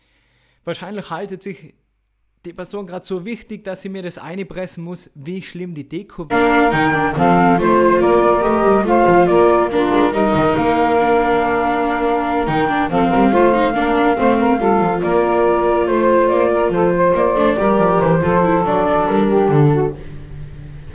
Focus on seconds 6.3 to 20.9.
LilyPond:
<<
  \new Staff \with { instrumentName = "flute" } { \time 4/4 \tempo 4 = 141 f''4 g''4 f''4 c''4 | d''4 dis''4 f''4 d''4 | ais'4 dis''4 f''2~ | f''2~ f''8 g''4 f''8~ |
f''1~ | f''8 d''2 c''4 d''8~ | d''8 c''4 d''2 c''8~ | c''4 d''4 ais'4 a'4 | }
  \new Staff \with { instrumentName = "saxophone" } { \time 4/4 ais'2 a'4 c''4 | ais'2 c''4 ais'4 | f'4 ais'2.~ | ais'2.~ ais'8 a'8 |
ais'8 c''4 ais'4 c''8 ais'8 a'8~ | a'8 ais'2 c''4. | ais'8 a'8 c''4. ais'4. | a'2~ a'8 g'4 fis'8 | }
  \new Staff \with { instrumentName = "viola" } { \time 4/4 d'4 dis'8 d'8 c'4 f'4~ | f'4 g'4 f'2 | d'4 dis'2 d'4~ | d'2~ d'8 dis'8 d'8 c'8~ |
c'8 f'8 dis'8 d'4 c'4 f'8~ | f'1~ | f'2 d'8 g'4. | f'8 e'8 d'2. | }
  \new Staff \with { instrumentName = "double bass" } { \time 4/4 ais4 dis4 f4 a4 | ais4 a8 g8 a8 f8 ais4~ | ais8 gis8 g8 dis8 ais2~ | ais2~ ais8 dis4 f8 |
g8 a4 ais4 a4 g8 | f8 ais2 a4 ais8~ | ais8 f4 ais8 a8 g8 f8 e8 | f4 fis4 g4 d4 | }
>>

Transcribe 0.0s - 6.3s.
Wahrscheinlich haltet sich die Person gerade so wichtig, dass sie mir das einpressen muss, wie schlimm die Deko